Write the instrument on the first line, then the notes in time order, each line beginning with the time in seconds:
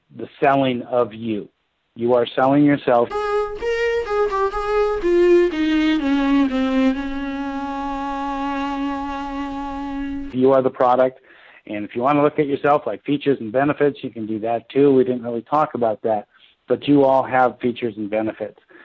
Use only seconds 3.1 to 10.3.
viola
3.10 G#4
3.61 A#4
4.05 G#4
4.30 G4
4.51 G#4
5.02 F4
5.52 D#4
5.99 C#4
6.49 C4
6.94 C#4